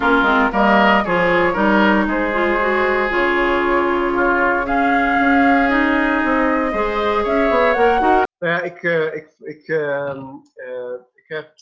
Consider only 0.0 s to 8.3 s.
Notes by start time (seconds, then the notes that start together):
0.00 A#3 C#4 F4 A#4
0.22 G#3 C4
0.51 G3 A#3 A#4 D#5
1.04 F3 F4 G#4 C#5
1.53 G3 D#4 A#4
2.06 G#3 G#4 C5
2.32 F4
2.60 F#4
3.09 C#3 F4 C#5
4.14 F4
4.65 C#4 G#4 F5
5.19 C#4
5.68 D#4 D#5
6.23 C4
6.71 G#3 G#4 C5
7.23 C#4 C#5 E5
7.49 B3
7.73 A#3 A#4 F#5
8.00 D#4 F#4 A#4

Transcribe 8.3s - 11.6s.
Nou ja, ik, ik, ik, ehm, ik heb